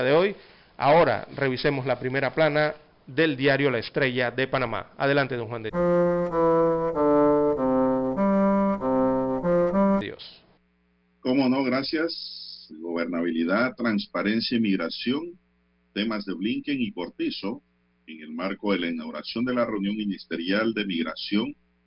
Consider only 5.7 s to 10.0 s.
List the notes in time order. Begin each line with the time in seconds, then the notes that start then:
5.72 F3
6.30 E3
6.94 D3
7.55 C3
8.15 G3
8.79 C3
9.42 F3
9.71 G3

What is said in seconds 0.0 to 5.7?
de hoy. Ahora revisemos la primera plana del diario La Estrella de Panamá. Adelante, don Juan de